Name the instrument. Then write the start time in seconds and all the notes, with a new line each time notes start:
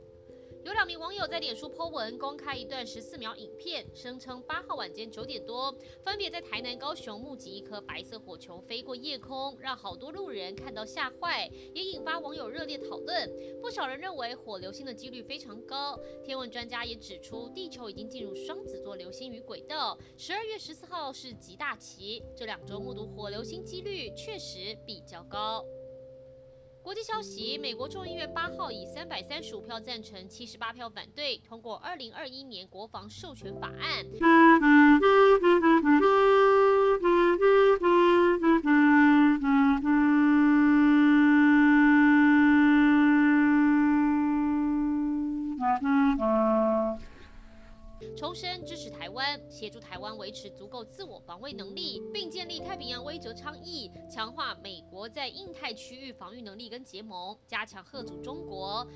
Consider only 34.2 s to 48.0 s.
clarinet
34.20 E4
34.60 D4
35.00 G4
35.40 F4
35.60 E4
35.81 D4
36.00 G4
37.00 F4
37.38 G4
37.80 F4
38.39 E4
38.63 D4
39.39 C#4
39.81 D4
45.58 B3
45.80 C#4
46.16 A3